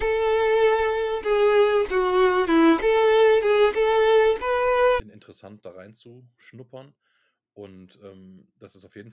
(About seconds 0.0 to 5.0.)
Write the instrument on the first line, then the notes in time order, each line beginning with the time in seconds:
violin
0.00 A4
1.23 G#4
1.90 F#4
2.47 E4
2.81 A4
3.42 G#4
3.74 A4
4.41 B4